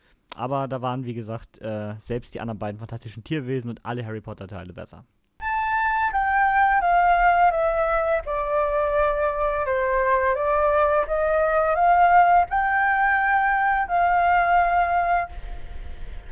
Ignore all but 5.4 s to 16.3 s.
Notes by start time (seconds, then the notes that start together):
5.40 A5
6.12 G5
6.81 F5
7.51 E5
8.25 D5
9.65 C5
10.34 D5
11.07 D#5
11.75 F5
12.49 G5
13.88 F5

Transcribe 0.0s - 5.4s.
Aber da waren, wie gesagt, äh, selbst die anderen beiden Fantastischen Tierwesen und alle Harry Potter-Teile besser.